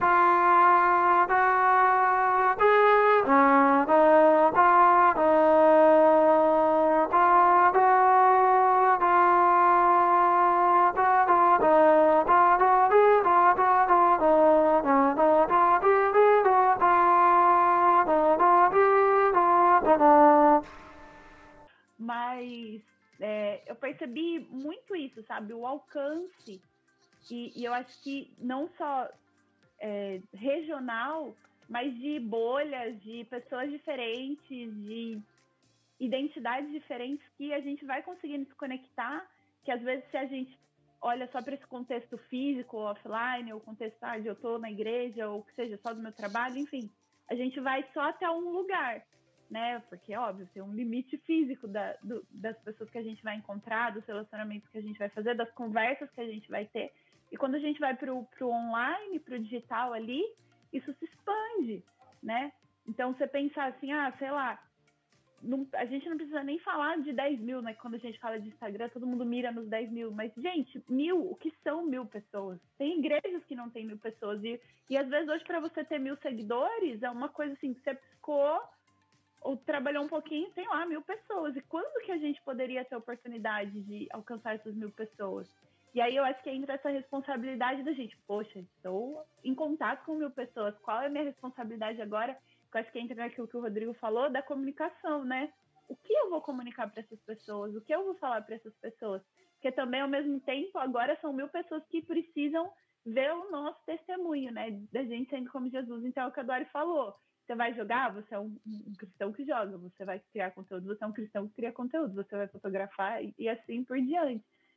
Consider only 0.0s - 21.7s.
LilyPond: \new Staff \with { instrumentName = "trombone" } { \time 4/4 \tempo 4 = 93 f'2 fis'2 | gis'4 cis'4 dis'4 f'4 | dis'2. f'4 | fis'2 f'2~ |
f'4 fis'8 f'8 dis'4 f'8 fis'8 | gis'8 f'8 fis'8 f'8 dis'4 cis'8 dis'8 | f'8 g'8 gis'8 fis'8 f'2 | dis'8 f'8 g'4 f'8. dis'16 d'4 | }